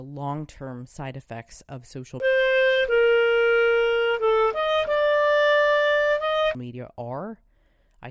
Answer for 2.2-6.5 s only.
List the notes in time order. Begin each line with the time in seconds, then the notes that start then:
2.20 C5
2.88 A#4
4.19 A4
4.53 D#5
4.86 D5
6.19 D#5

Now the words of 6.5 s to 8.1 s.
media are. I